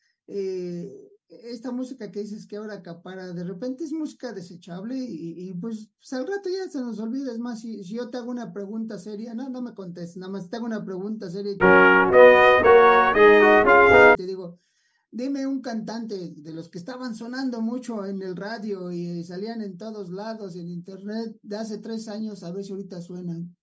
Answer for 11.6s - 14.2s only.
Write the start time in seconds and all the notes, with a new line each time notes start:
11.60 F#3 C#4 F#4 A#4
12.11 B3 D#5
12.61 A#3 F#4 A#4 C#5
13.12 G#3 D#4 G#4 D#5
13.40 F#4
13.63 C#4 F4 G#4 F5
13.90 B3 D#4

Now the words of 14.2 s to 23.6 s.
te digo, Dime un cantante de los que estaban sonando mucho en el radio y salían en todos lados, en internet, de hace tres años, a ver si ahorita suenan.